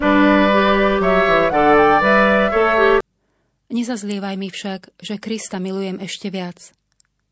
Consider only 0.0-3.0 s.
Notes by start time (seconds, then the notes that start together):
0.00 G3 D4 B4 D5
0.52 G4
0.99 F#3 C#5 E5
1.27 E3
1.49 D3 A4 D5 F#5
1.77 G5
2.01 G3 B4 E5
2.51 A3 A4 C#5
2.77 G4